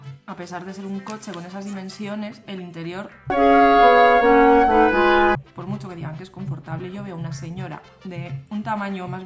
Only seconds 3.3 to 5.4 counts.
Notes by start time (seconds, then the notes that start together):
3.30 C#4 G#4 C#5 F5
3.80 B3
4.19 A#3 C#4 F#5
4.66 A3 D#4 B4
4.91 G#3 F4 G#5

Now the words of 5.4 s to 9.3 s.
por mucho que digan que es confortable, yo veo una señora de un tamaño más